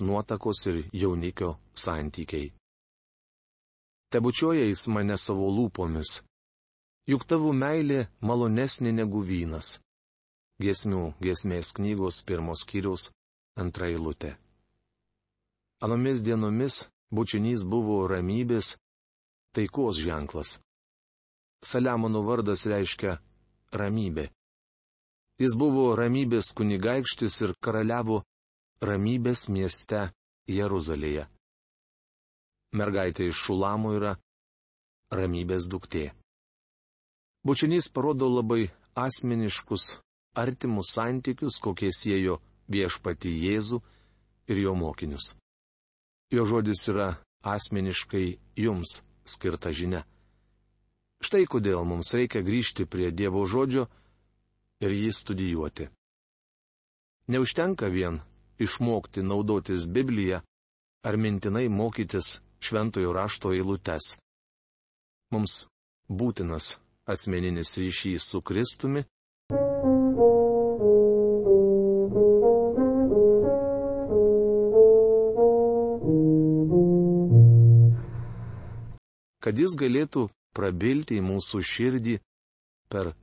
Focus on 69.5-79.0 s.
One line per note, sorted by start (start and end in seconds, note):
69.50 69.82 C#4
69.82 70.15 C4
70.16 70.78 A#3
70.78 71.44 G#3
71.44 72.09 G3
72.13 72.41 G#3
72.41 72.74 A#3
72.75 73.08 C4
73.09 73.42 G#3
73.42 74.08 C#4
74.08 74.71 G#3
74.71 75.35 A3
75.35 76.00 A#3
76.03 76.69 D#3
76.70 77.29 F3
77.29 77.94 A#2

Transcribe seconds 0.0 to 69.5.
nuotakos ir jaunikio santykiai. Tebučioja jis mane savo lūpomis, juk tavo meilė malonesnė negu vynas. Giesmių giesmės knygos pirmos skyriaus antra eilutė. Anomis dienomis Bučinys buvo ramybės, taikos ženklas. Saliamono vardas reiškia ramybė. Jis buvo ramybės kunigaikštis ir karaliavo ramybės mieste Jeruzalėje. Mergaitė iš Šulamo yra ramybės duktė. Bučinys parodo labai asmeniškus, artimus santykius, kokie siejo viešpati Jėzų ir jo mokinius. Jo žodis yra asmeniškai jums skirta žinia. Štai kodėl mums reikia grįžti prie Dievo žodžio ir jį studijuoti. Neužtenka vien išmokti naudotis Bibliją ar mintinai mokytis šventojo rašto eilutes. Mums būtinas asmeninis ryšys su Kristumi,